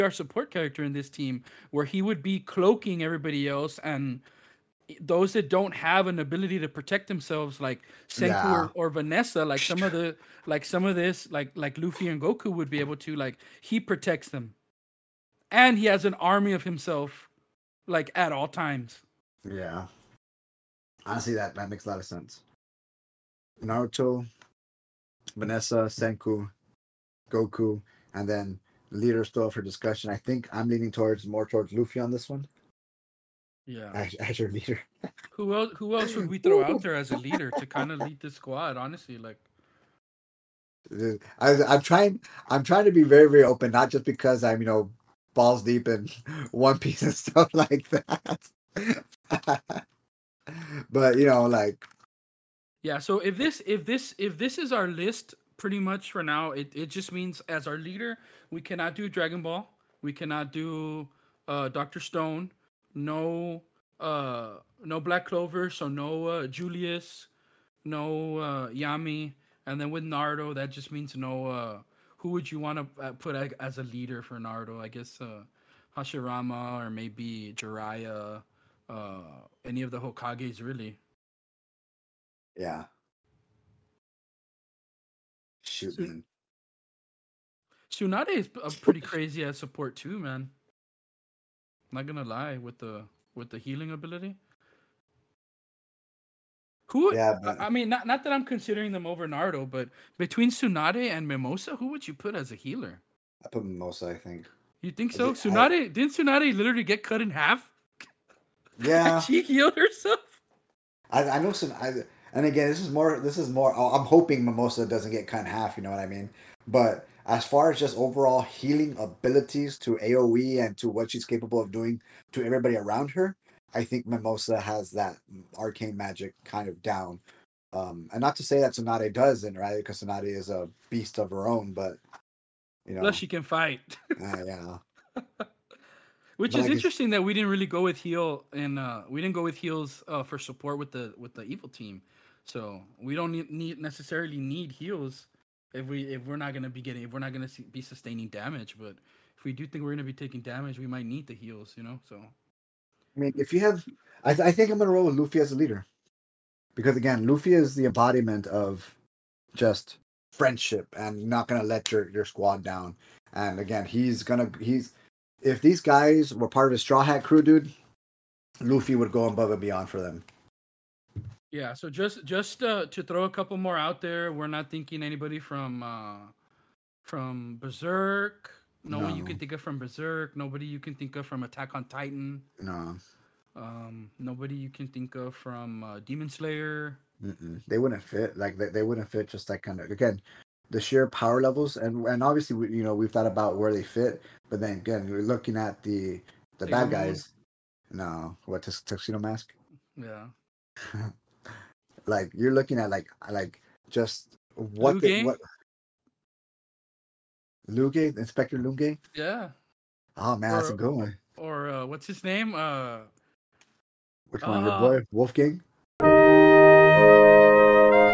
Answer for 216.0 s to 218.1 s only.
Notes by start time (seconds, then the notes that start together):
216.00 D#3 D#4 G4 D#5
216.94 G#3 C5
217.91 F5